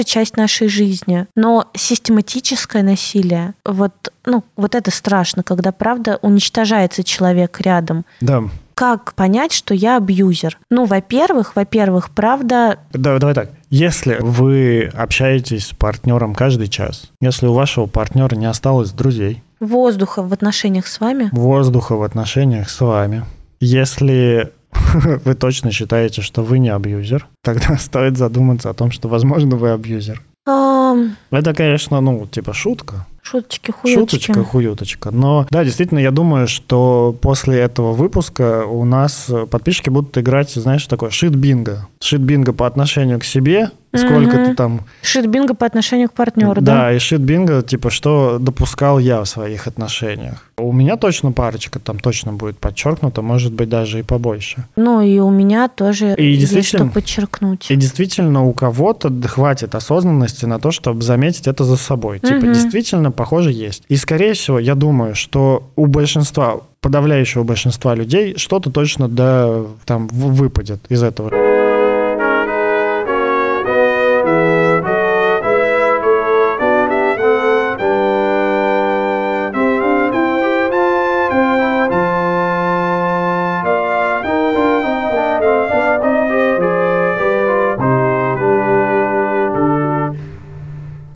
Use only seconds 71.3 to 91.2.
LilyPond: <<
  \new Staff \with { instrumentName = "trumpet" } { \time 4/4 \tempo 4 = 102 gis'4. ais'8 b'4 cis''4 | dis''4 e''4 dis''4 e''4 | cis''4 d''8 e''8 fis''4 g''4~ | g''2 e''8 f''8 g''4 |
a''4 g''4 a''2~ | a''4 f''4 g''2 | f''4 dis''4 d''2 | c''4 b'2 a'4 | }
  \new Staff \with { instrumentName = "horn" } { \time 4/4 dis'2 gis'4 fis'4~ | fis'4 gis'4 a'4 b'4 | a'4 fis'8 g'8 a'4 b'4~ | b'2 g'4 c''4~ |
c''1~ | c''4 d''4 ais'4 dis''4~ | dis''8 d''4 c''4. b'4 | g'2.~ g'8 fis'8 | }
  \new Staff \with { instrumentName = "trombone" } { \time 4/4 b4. cis'8 dis'4 cis'4 | b2 fis'4 e'4~ | e'4 d'4 c'4 d'4~ | d'2 c'4. g'8 |
f'4. e'8 f'2~ | f'2 dis'8 f'8 dis'8 d'8 | c'8 d'8 dis'8 g'8 gis'4 g'8 f'8 | dis'4 d'2. | }
  \new Staff \with { instrumentName = "tuba" } { \time 4/4 gis2. ais4 | b4 e4 fis4 gis4 | a4 b4 a4 g4~ | g2 c'8 d'8 e'4 |
f'4 c'4 f2~ | f4 ais4 dis'8 d'8 c'8 ais8 | a8 b8 c'4 f4 g4 | c4 g2 d4 | }
>>